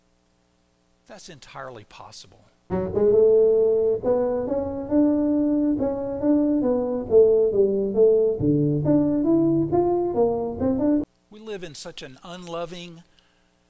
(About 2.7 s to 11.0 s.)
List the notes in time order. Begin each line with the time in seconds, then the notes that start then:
2.70 F#3
2.94 G#3
3.12 A3
4.04 B3
4.47 C#4
4.89 D4
5.79 C#4
6.20 D4
6.62 B3
7.10 A3
7.52 G3
7.94 A3
8.39 D3
8.85 D4
9.24 E4
9.72 F4
10.14 A#3
10.60 C4
10.78 D4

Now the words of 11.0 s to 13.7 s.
We live in such an unloving,